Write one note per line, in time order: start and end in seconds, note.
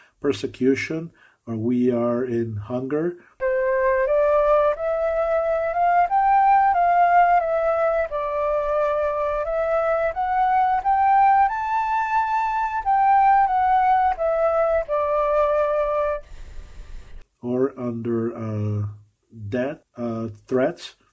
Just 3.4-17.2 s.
3.40 4.06 C5
4.06 4.74 D5
4.75 5.73 E5
5.73 6.07 F5
6.09 6.73 G5
6.73 7.40 F5
7.40 8.07 E5
8.09 9.44 D5
9.44 10.12 E5
10.13 10.81 F#5
10.83 11.48 G5
11.48 12.83 A5
12.84 13.46 G5
13.46 14.14 F#5
14.17 14.84 E5
14.87 16.22 D5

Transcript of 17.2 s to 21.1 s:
or under uh, death uh, threats.